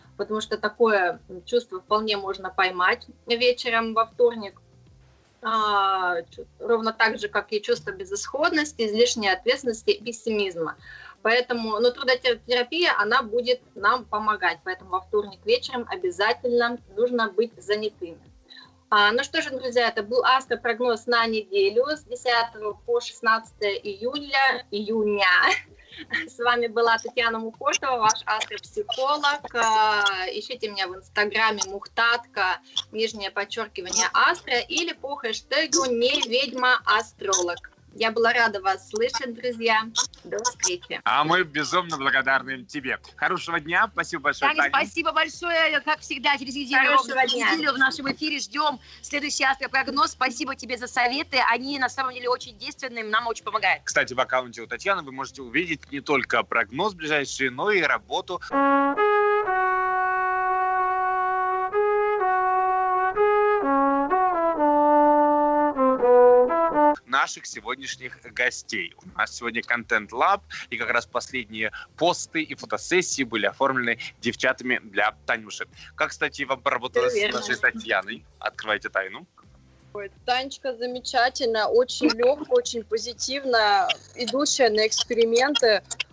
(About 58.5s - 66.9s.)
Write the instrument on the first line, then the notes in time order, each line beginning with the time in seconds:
trombone
58.52 C#4
58.96 G#4
59.46 F#4
61.71 G#4
62.19 F#4
63.15 G#4
63.62 C#4
64.09 F#4
64.33 E4
64.56 D4
65.74 C4
66.00 B3
66.47 E4
66.71 D4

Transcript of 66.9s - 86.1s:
наших сегодняшних гостей. У нас сегодня контент-лаб, и как раз последние посты и фотосессии были оформлены девчатами для Танюши. Как, кстати, кстати, вам поработала с нашей Татьяной. Открывайте тайну. Ой, Танечка замечательная, очень легкая, очень позитивная, идущая на эксперименты.